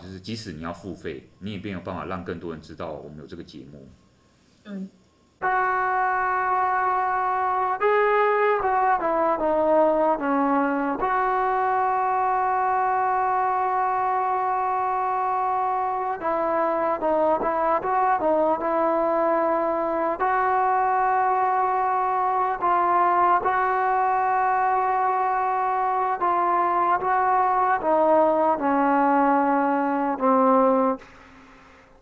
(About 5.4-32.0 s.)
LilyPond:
\new Staff \with { instrumentName = "trombone" } { \time 4/4 \tempo 4 = 75 fis'2. gis'4 | fis'8 e'8 dis'4 cis'4 fis'4~ | fis'1~ | fis'4. e'4 dis'8 e'8 fis'8 |
dis'8 e'2 fis'4.~ | fis'4. f'4 fis'4.~ | fis'2 f'4 fis'4 | dis'4 cis'2 c'4 | }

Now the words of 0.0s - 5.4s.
就是即使你要付费，你也没有办法让更多人知道我们有这个节目。嗯，